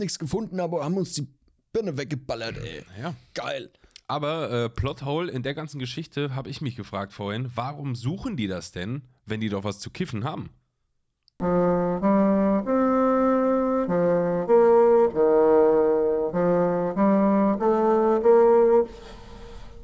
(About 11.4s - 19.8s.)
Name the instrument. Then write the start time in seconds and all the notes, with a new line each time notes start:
bassoon
11.40 F3
12.00 G3
12.65 C4
13.87 F3
14.46 A#3
15.13 D#3
16.32 F3
16.95 G3
17.59 A3
18.22 A#3